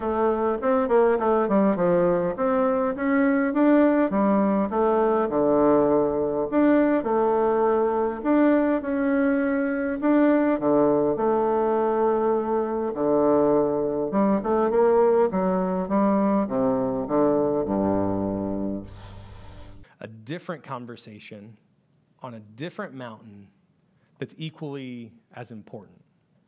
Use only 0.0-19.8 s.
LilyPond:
\new Staff \with { instrumentName = "bassoon" } { \time 4/4 \tempo 4 = 102 a4 c'8 ais8 a8 g8 f4 | c'4 cis'4 d'4 g4 | a4 d2 d'4 | a2 d'4 cis'4~ |
cis'4 d'4 d4 a4~ | a2 d2 | g8 a8 ais4 fis4 g4 | c4 d4 g,2 | }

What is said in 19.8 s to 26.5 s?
a different conversation on a different mountain that's equally as important.